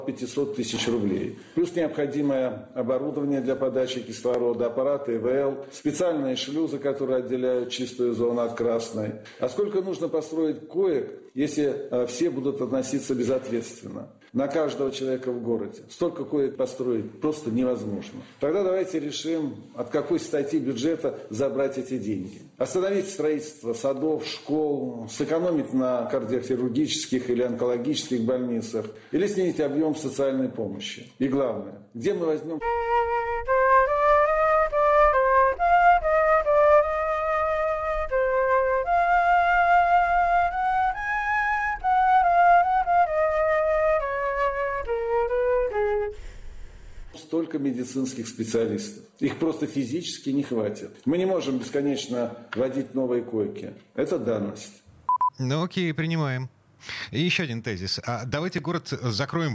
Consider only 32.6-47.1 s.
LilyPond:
\new Staff \with { instrumentName = "flute" } { \time 4/4 \tempo 4 = 142 ais'2 c''4 d''4 | dis''4 d''4 c''4 f''4 | dis''4 d''4 dis''2~ | dis''4 c''4.~ c''16 f''4~ f''16~ |
f''2~ f''8. fis''4 gis''16~ | gis''4.~ gis''16 fis''4 f''4 fis''16~ | fis''16 f''8 dis''2~ dis''16 cis''4~ | cis''4 ais'4 b'4 gis'4 | }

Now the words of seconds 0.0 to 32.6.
500 тысяч рублей. Плюс необходимое оборудование для подачи кислорода, аппараты ИВЛ, специальные шлюзы, которые отделяют чистую зону от красной. А сколько нужно построить коек, если э, все будут относиться безответственно? На каждого человека в городе. Столько коек построить просто невозможно. Тогда давайте решим, от какой статьи бюджета забрать эти деньги. Остановить строительство садов, школ, сэкономить на кардиохирургических или онкологических больницах или снизить объем социальной помощи. И главное, где мы возьмем